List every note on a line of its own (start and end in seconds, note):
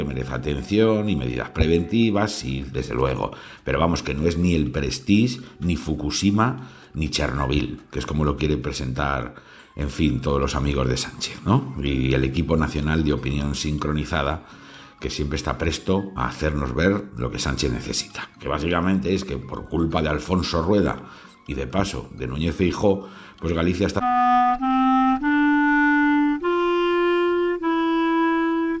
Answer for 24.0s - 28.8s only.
24.00 24.57 B3
24.58 25.18 C4
25.19 26.39 D4
26.40 27.59 F4
27.59 28.79 E4